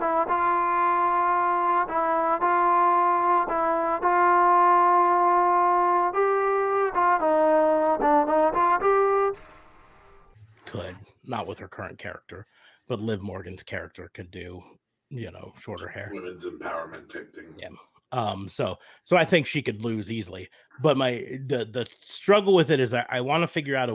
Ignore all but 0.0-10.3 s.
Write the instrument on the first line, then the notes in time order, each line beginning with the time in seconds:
trombone
0.00 E4
0.28 F4
1.88 E4
2.41 F4
3.48 E4
4.02 F4
6.13 G4
6.94 F4
7.20 D#4
8.01 D4
8.26 D#4
8.53 F4
8.80 G4